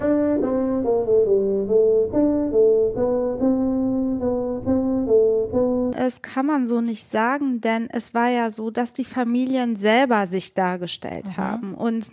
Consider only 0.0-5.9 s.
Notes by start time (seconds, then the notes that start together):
0.00 D4
0.41 C4
0.84 A#3
1.05 A3
1.25 G3
1.67 A3
2.12 D4
2.51 A3
2.96 B3
3.40 C4
4.19 B3
4.66 C4
5.06 A3
5.52 B3